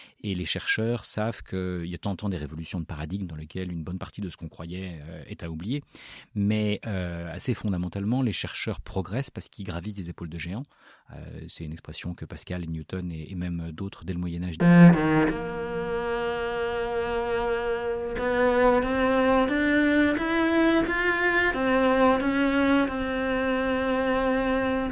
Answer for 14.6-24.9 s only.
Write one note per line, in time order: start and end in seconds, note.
14.60 14.93 F3
14.93 15.27 D#3
15.29 18.16 A#3
18.18 18.82 B3
18.82 19.48 C4
19.48 20.16 D4
20.17 20.85 E4
20.86 21.53 F4
21.54 22.20 C4
22.20 22.88 C#4
22.88 24.90 C4